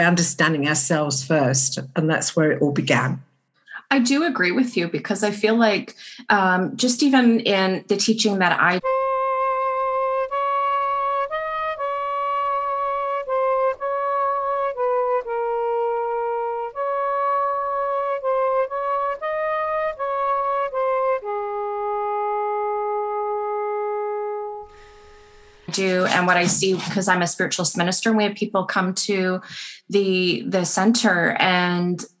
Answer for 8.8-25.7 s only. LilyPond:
\new Staff \with { instrumentName = "saxophone" } { \time 4/4 \tempo 4 = 121 c''2. cis''4~ | cis''4 dis''4 cis''2~ | cis''4 c''4 cis''2 | b'4 ais'2. |
cis''2. c''4 | cis''4 dis''4. cis''4. | c''4 gis'2.~ | gis'1 | }